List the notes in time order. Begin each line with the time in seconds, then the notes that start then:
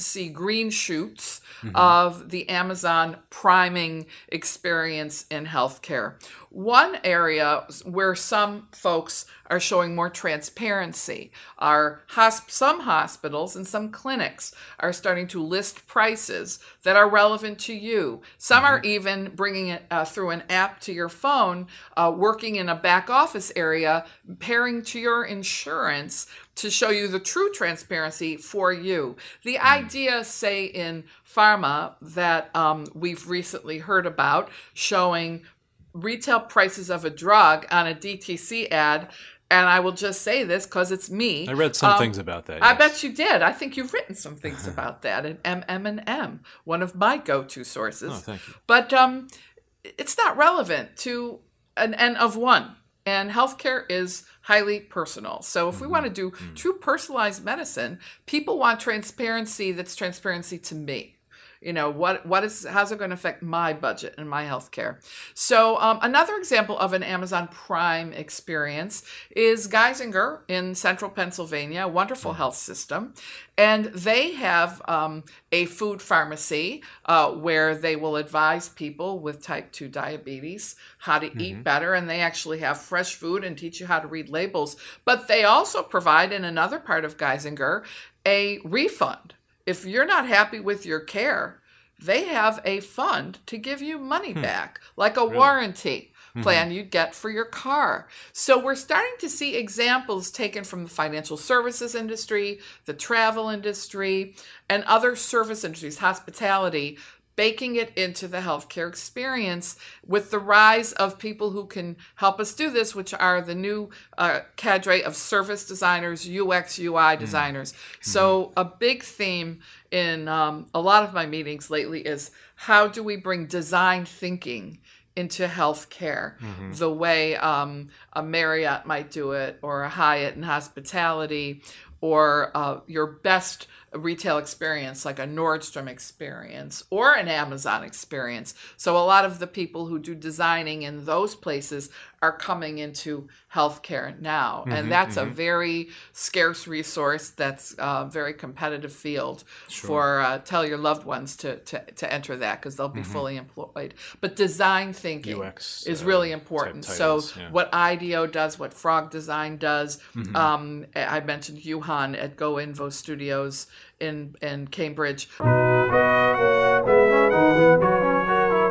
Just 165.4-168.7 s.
165.40 B2 D#4 F#4 B4
165.89 B3 F#4 B4 D#5
166.34 A#3 C#5 F#5
166.83 G#3 B3 B4 E5
167.09 C#4
167.30 D#3 D#4 F#5
167.54 E3 B3
167.81 F#3 F#4 C#5
168.01 C#4
168.27 F#4 A#4
168.50 E4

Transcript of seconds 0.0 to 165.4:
see green shoots of the Amazon priming experience in healthcare? One area where some folks are showing more transparency are hosp- some hospitals and some clinics are starting to list prices that are relevant to you. Some are even bringing it uh, through an app to your phone, uh, working in a back office area, pairing to your insurance to show you the true transparency for you. The idea, say, in pharma that um, we've recently heard about showing retail prices of a drug on a DTC ad. And I will just say this because it's me. I read some Um, things about that. I bet you did. I think you've written some things about that in MM&M, one of my go-to sources. Oh, thank you. But um, it's not relevant to an N of one. And healthcare is highly personal. So if we want to do true personalized medicine, people want transparency that's transparency to me. You know what? What is? How's it going to affect my budget and my healthcare? So um, another example of an Amazon Prime experience is Geisinger in Central Pennsylvania, a wonderful health system, and they have um, a food pharmacy uh, where they will advise people with type two diabetes how to eat better, and they actually have fresh food and teach you how to read labels. But they also provide in another part of Geisinger a refund if you're not happy with your care, they have a fund to give you money hmm. back, like a warranty mm-hmm. plan you'd get for your car. So we're starting to see examples taken from the financial services industry, the travel industry, and other service industries, hospitality, baking it into the healthcare experience with the rise of people who can help us do this, which are the new uh, cadre of service designers, UX, UI designers. So, a big theme in um, a lot of my meetings lately is how do we bring design thinking into healthcare the way um, a Marriott might do it or a Hyatt in hospitality or uh, your best retail experience, like a Nordstrom experience or an Amazon experience. So, a lot of the people who do designing in those places are coming into healthcare now. Mm-hmm, and that's a very scarce resource, that's a very competitive field Sure. for uh, tell your loved ones to, to, to enter that because they'll be fully employed. But design thinking Mm-hmm. UX, is uh, really important. titles, so, yeah. what IDEO does, what Frog Design does, Mm-hmm. um, I mentioned Juhan at GoInvo Studios in in Cambridge.